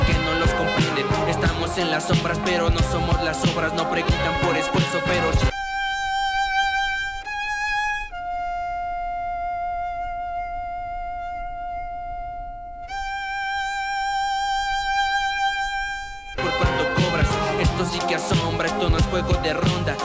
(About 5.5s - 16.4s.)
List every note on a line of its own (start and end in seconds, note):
5.50 7.24 G5
7.24 8.10 G#5
8.10 12.88 F5
12.88 16.35 G5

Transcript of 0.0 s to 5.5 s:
que no los comprenden. Estamos en las sombras, pero no somos las obras. No preguntan por esfuerzo, pero sí